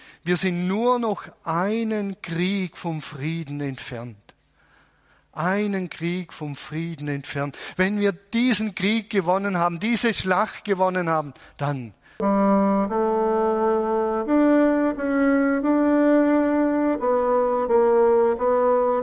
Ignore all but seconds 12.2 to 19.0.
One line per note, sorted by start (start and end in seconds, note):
12.20 12.88 G3
12.89 14.25 A3
14.25 14.94 D4
14.96 15.62 C#4
15.62 16.98 D4
16.99 17.67 B3
17.67 18.35 A#3
18.37 19.02 B3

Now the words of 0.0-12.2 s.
Wir sind nur noch einen Krieg vom Frieden entfernt einen Krieg vom Frieden entfernt. Wenn wir diesen Krieg gewonnen haben, diese Schlacht gewonnen haben, dann